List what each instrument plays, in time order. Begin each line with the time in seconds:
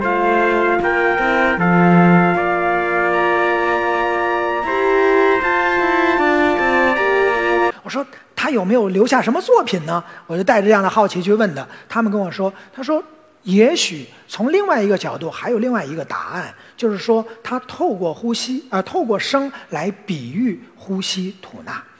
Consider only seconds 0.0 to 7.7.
0.00 cello A3, horn F4, trumpet C5 F5
0.81 cello A#3, trumpet A#4 G5
1.18 cello C4, horn E4
1.57 cello F3, horn F4, trumpet A4 F5
2.34 cello A#3, trumpet D5
3.12 trumpet A#5
4.62 cello E4, horn G4, trumpet C5
5.40 horn F4, cello F4, trumpet A5
5.79 cello E4
6.18 cello D4, trumpet D5
6.59 cello C4
6.95 cello A#3, horn G4, trumpet A#5
7.34 horn F4